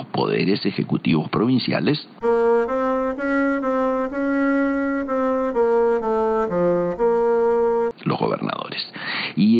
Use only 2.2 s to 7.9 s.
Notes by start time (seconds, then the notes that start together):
2.22 A#3
2.67 C4
3.17 C#4
3.61 C4
4.10 C#4
5.07 C4
5.53 A#3
6.00 A3
6.49 F3
6.97 A#3